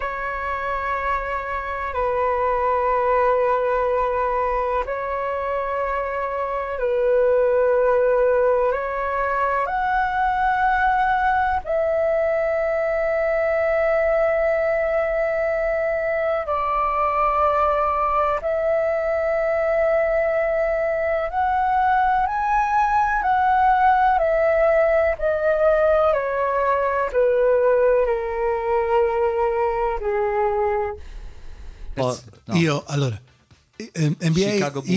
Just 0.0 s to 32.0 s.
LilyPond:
\new Staff \with { instrumentName = "flute" } { \time 4/4 \tempo 4 = 62 cis''2 b'2~ | b'4 cis''2 b'4~ | b'4 cis''4 fis''2 | e''1~ |
e''4 d''2 e''4~ | e''2 fis''4 gis''4 | fis''4 e''4 dis''4 cis''4 | b'4 ais'2 gis'4 | }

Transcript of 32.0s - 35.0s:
bo- No. io allora eh, NBA Chicago Bulls.